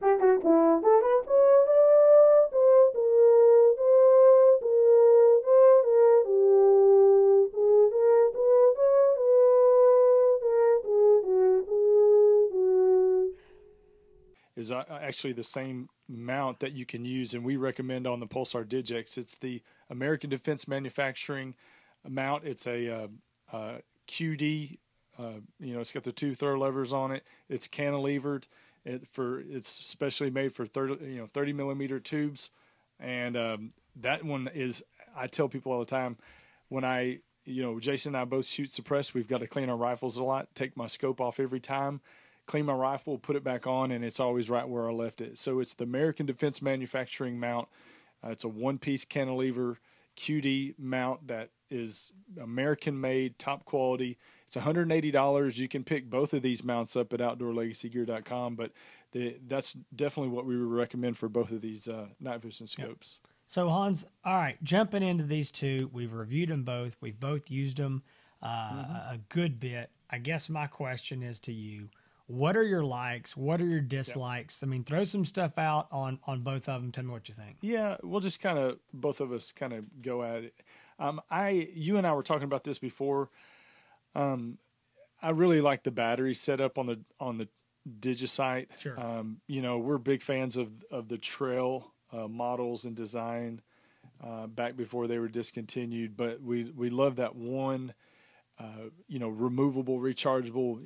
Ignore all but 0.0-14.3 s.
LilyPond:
\new Staff \with { instrumentName = "horn" } { \time 4/4 \tempo 4 = 144 g'8 fis'8 e'4 a'8 b'8 cis''4 | d''2 c''4 ais'4~ | ais'4 c''2 ais'4~ | ais'4 c''4 ais'4 g'4~ |
g'2 gis'4 ais'4 | b'4 cis''4 b'2~ | b'4 ais'4 gis'4 fis'4 | gis'2 fis'2 | }